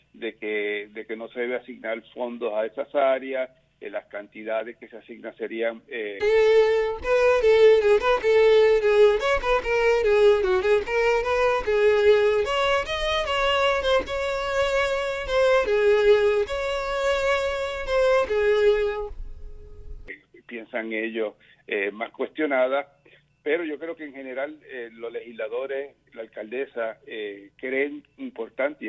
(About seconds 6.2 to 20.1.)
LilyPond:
\new Staff \with { instrumentName = "violin" } { \time 4/4 \tempo 4 = 149 a'2 b'4 a'4 | gis'8 b'8 a'4. gis'4 cis''8 | b'8 ais'4 gis'4 fis'8 gis'8 ais'8~ | ais'8 b'4 gis'2 cis''8~ |
cis''8 dis''4 cis''4. c''8 cis''8~ | cis''2~ cis''8 c''4 gis'8~ | gis'4. cis''2~ cis''8~ | cis''4 c''4 gis'2 | }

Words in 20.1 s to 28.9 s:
piensan ellos, más cuestionadas pero yo creo que en general eh, los legisladores, la alcaldesa, eh, creen importante, y